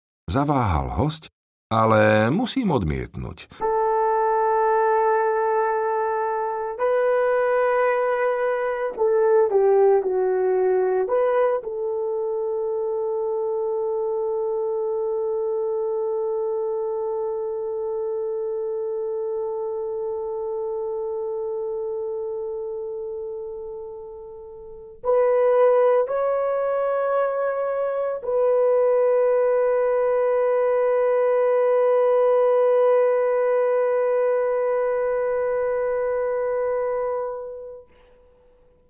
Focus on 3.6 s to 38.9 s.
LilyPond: \new Staff \with { instrumentName = "horn" } { \time 4/4 \tempo 4 = 56 a'2. b'4~ | b'4 a'8 g'8 fis'4 b'8 a'8~ | a'1~ | a'1~ |
a'1 | b'4 cis''2 b'4~ | b'1~ | b'1 | }